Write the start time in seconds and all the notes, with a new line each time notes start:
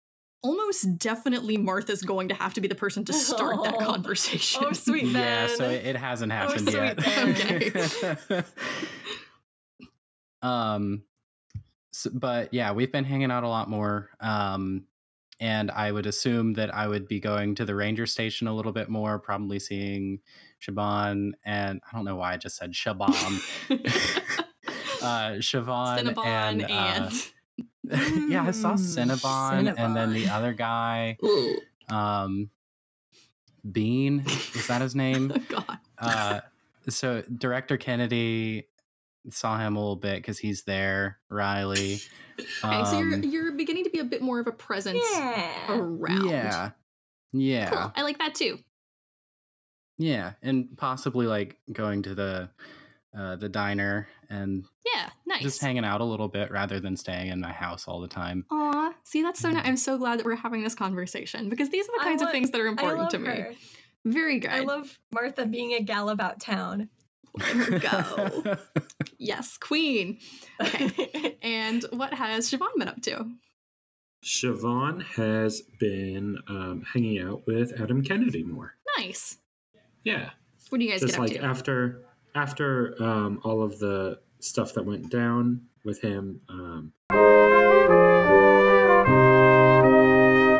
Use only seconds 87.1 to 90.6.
87.10 G#3 D#4 C5
87.51 F4
87.69 G4
87.86 F3 G#4 D5
88.24 G3 D4 B4
88.68 G4
88.86 F4
89.04 C3 D#4 G4 C5
89.81 C4 D#5